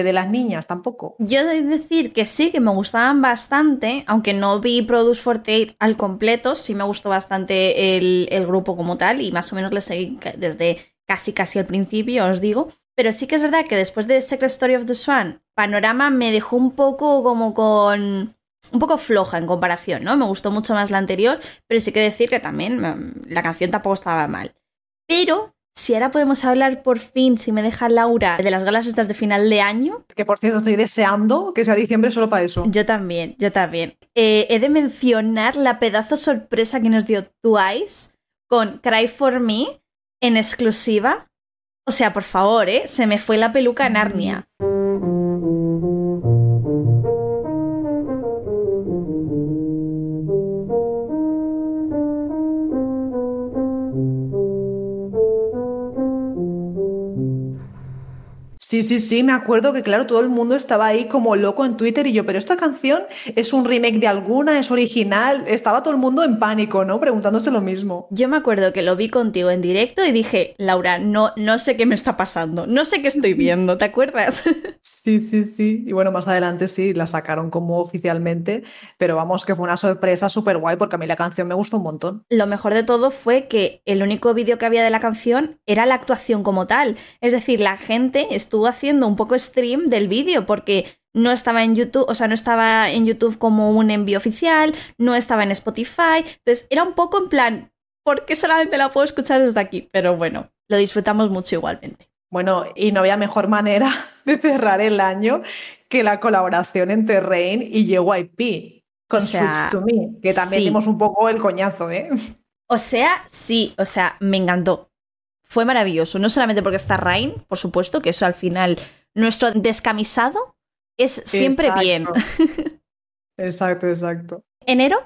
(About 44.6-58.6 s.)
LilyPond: \new Staff \with { instrumentName = "tuba" } { \time 4/4 \tempo 4 = 148 g4 f4 e4 f4 | ais,4 d8 ais,8 ais4 dis'4 | d'8 c'8 ais8 gis8 g8 f8 dis8 d8 | dis2 g4 ais4 |
dis'2 d'4 dis'4 | c'4 b4 c'4 c4 | g2 a4 b4 | c'4 f4 g4 c4 | }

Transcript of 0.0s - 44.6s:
de las niñas tampoco. Yo he de decir que sí, que me gustaban bastante, aunque no vi Produce 48 al completo, sí me gustó bastante el, el grupo como tal y más o menos le seguí desde casi casi al principio, os digo. Pero sí que es verdad que después de Secret Story of the Swan, Panorama me dejó un poco como con un poco floja en comparación, ¿no? Me gustó mucho más la anterior, pero sí que decir que también mm, la canción tampoco estaba mal. Pero si ahora podemos hablar por fin, si me deja Laura, de las galas estas de final de año. Que por cierto estoy deseando que sea diciembre solo para eso. Yo también, yo también. Eh, he de mencionar la pedazo sorpresa que nos dio Twice con Cry for Me en exclusiva. O sea, por favor, ¿eh? Se me fue la peluca en Narnia.